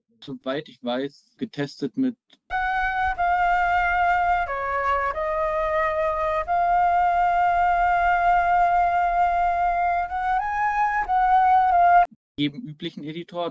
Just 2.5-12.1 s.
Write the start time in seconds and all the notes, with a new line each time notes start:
2.50 F#5
3.17 F5
4.46 C#5
5.13 D#5
6.46 F5
10.08 F#5
10.39 G#5
11.05 F#5
11.71 F5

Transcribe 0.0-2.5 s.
Soweit ich weiß, getestet mit